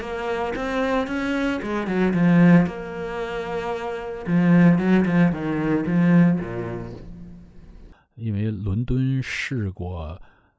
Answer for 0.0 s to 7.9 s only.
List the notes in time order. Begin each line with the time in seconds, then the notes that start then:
0.00 A#3
0.55 C4
1.07 C#4
1.62 G#3
1.86 F#3
2.13 F3
2.66 A#3
4.26 F3
4.78 F#3
5.05 F3
5.31 D#3
5.86 F3
6.39 A#2